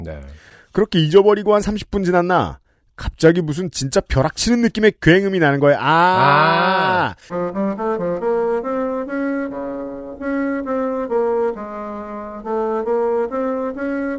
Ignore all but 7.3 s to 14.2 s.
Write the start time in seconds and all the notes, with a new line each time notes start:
7.30 F3
7.53 G3
7.76 A3
7.98 F3
8.20 A#3
8.62 C4
9.06 C#4
9.49 C#3
10.19 C#4
10.64 C4
11.09 A#3
11.55 G#3
12.43 A3
12.84 A#3
13.29 C4
13.75 C#4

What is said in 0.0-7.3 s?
음, 네. 그렇게 잊어버리고 한 30분 지났나 갑자기 무슨 진짜 벼락치는 느낌의 굉음이 나는 거예요. 아, 아.